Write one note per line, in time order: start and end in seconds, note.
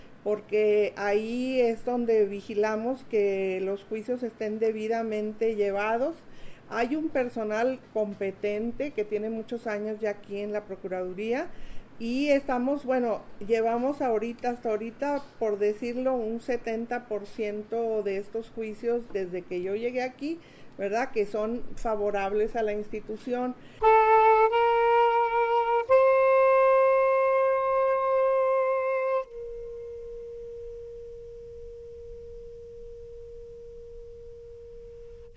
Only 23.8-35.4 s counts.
23.81 24.48 A4
24.48 25.85 A#4
25.88 29.25 C5
29.25 35.37 A#4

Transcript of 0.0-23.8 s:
porque ahí es donde vigilamos que los juicios estén debidamente llevados. Hay un personal competente que tiene muchos años ya aquí en la Procuraduría y estamos, bueno, llevamos ahorita, hasta ahorita, por decirlo, un 70% de estos juicios desde que yo llegué aquí, ¿verdad? Que son favorables a la institución.